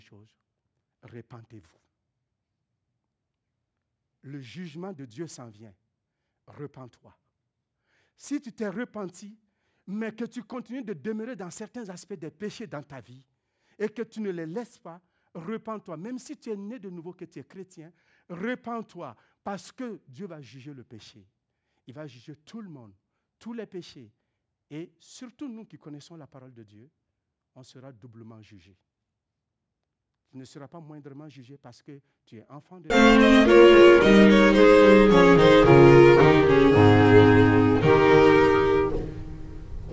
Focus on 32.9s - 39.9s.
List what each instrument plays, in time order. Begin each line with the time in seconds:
32.90 double bass A3, viola C4, clarinet C5, violin F5
33.20 violin D#5
33.45 double bass A#3, viola F4, clarinet A#4, violin C#5
33.72 double bass G#3
34.01 double bass G3, viola D#4, violin D#5
34.30 violin C#5
34.53 double bass G#3, clarinet G#4, violin C5
34.83 double bass G3
35.10 double bass F3, viola C#4, violin C#5
35.36 double bass D#3, viola D#4, violin C5
35.64 double bass C#3, viola F4, violin A#4
36.17 double bass D#3, viola D#4, clarinet G4
36.46 viola C#4, violin G#4
36.71 double bass G#2, viola C4, clarinet D#4
37.80 double bass D#3, viola D#4, clarinet G4, violin A#4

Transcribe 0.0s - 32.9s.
chose, repentez-vous. Le jugement de Dieu s'en vient. Repends-toi. Si tu t'es repenti, mais que tu continues de demeurer dans certains aspects des péchés dans ta vie, et que tu ne les laisses pas, repends-toi. Même si tu es né de nouveau, que tu es chrétien, repends-toi, parce que Dieu va juger le péché. Il va juger tout le monde, tous les péchés. Et surtout nous qui connaissons la parole de Dieu, on sera doublement jugé. Tu ne seras pas moindrement jugé parce que tu es enfant de